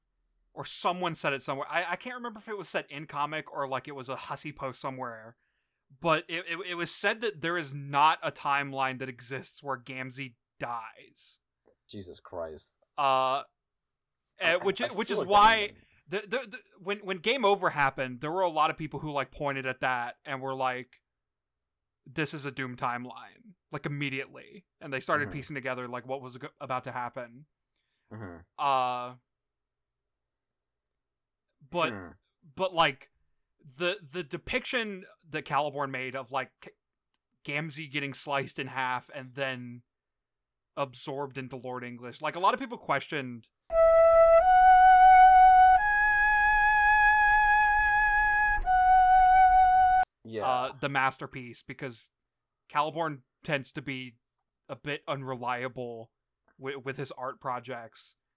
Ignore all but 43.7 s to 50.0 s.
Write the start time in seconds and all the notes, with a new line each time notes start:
43.70 E5
44.40 F#5
45.77 G#5
48.63 F#5